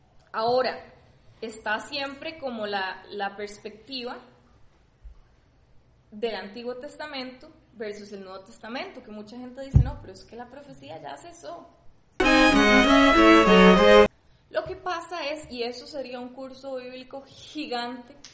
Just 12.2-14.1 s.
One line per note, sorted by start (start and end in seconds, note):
12.20 12.51 C4
12.20 12.51 D#4
12.20 13.15 D#5
12.20 12.55 G#5
12.51 12.84 G#3
12.51 12.66 C#4
12.51 12.86 F#5
12.69 12.85 C4
12.84 13.15 C#4
12.84 13.14 C#4
12.84 13.46 E5
13.14 13.46 A3
13.14 13.45 E4
13.14 13.75 C#5
13.45 13.77 F#3
13.45 13.76 A4
13.45 14.06 D#5
13.75 14.06 G#3
13.75 14.06 G#4
13.75 14.06 C5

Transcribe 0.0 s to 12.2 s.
ahora, está siempre como la, la perspectiva del Antiguo Testamento versus el Nuevo Testamento, que mucha gente dice, no, pero es que la profecía ya cesó.